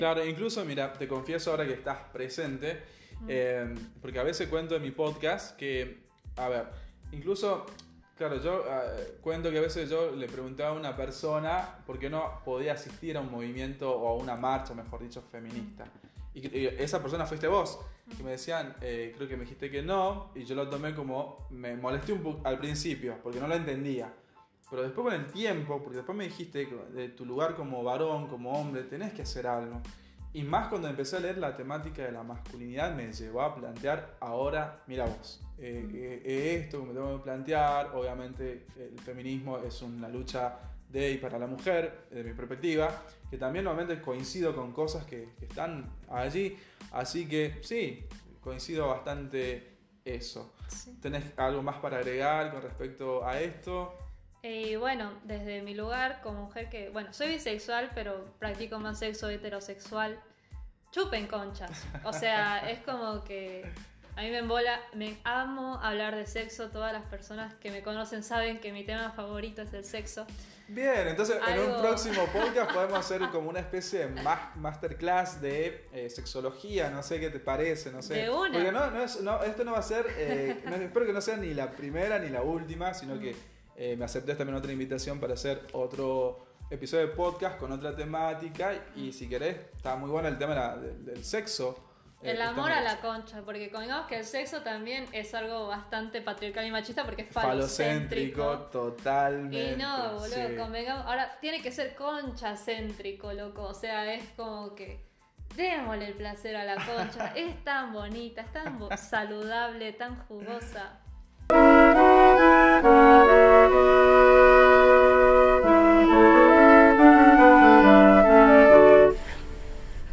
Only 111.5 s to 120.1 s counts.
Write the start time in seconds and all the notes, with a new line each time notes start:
111.50 C#4 E4 A#4 E5
111.92 D#4 F#4 B4 F#5
112.36 E4 G#5
112.81 A#3 C#4 C#5 F#5
113.25 F#4 E5
113.69 B3 B4 D#5
115.61 G#3 E4 E5
116.07 A3 A4 C#5
116.32 B3
116.48 C#4 E5
116.96 D4 F#5
117.14 C#4
117.38 B3 B4
117.60 A3
117.81 G3 E5
118.23 A3 C#4 A4
118.46 D5
118.68 D3 F#4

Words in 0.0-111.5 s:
Claro, incluso, mira, te confieso ahora que estás presente, eh, porque a veces cuento en mi podcast que, a ver, incluso, claro, yo eh, cuento que a veces yo le preguntaba a una persona por qué no podía asistir a un movimiento o a una marcha, mejor dicho, feminista. Y, y esa persona fuiste vos, que me decían, eh, creo que me dijiste que no, y yo lo tomé como, me molesté un poco al principio, porque no lo entendía. Pero después con el tiempo, porque después me dijiste de tu lugar como varón, como hombre, tenés que hacer algo. Y más cuando empecé a leer la temática de la masculinidad, me llevó a plantear ahora, mira vos, eh, eh, eh, esto que me tengo que plantear, obviamente el feminismo es una lucha de y para la mujer, desde mi perspectiva, que también nuevamente coincido con cosas que, que están allí, así que sí, coincido bastante eso. Sí. ¿Tenés algo más para agregar con respecto a esto? Y bueno, desde mi lugar como mujer que, bueno, soy bisexual, pero practico más sexo heterosexual, chupen conchas. O sea, es como que a mí me embola, me amo hablar de sexo, todas las personas que me conocen saben que mi tema favorito es el sexo. Bien, entonces en un próximo podcast podemos hacer como una especie de ma- masterclass de eh, sexología, no sé qué te parece, no sé. De una. Porque no, no es- no, esto no va a ser, eh, no- espero que no sea ni la primera ni la última, sino que eh, me aceptes también otra invitación para hacer otro episodio de podcast con otra temática y si querés, está muy bueno el tema de la- del, del sexo. Eh, El amor a la concha, porque convengamos que el sexo también es algo bastante patriarcal y machista porque es Falocéntrico, falocéntrico. totalmente. Y no, boludo, sí. convengamos. Ahora tiene que ser concha céntrico, loco. O sea, es como que. Démosle el placer a la concha. es tan bonita, es tan saludable, tan jugosa.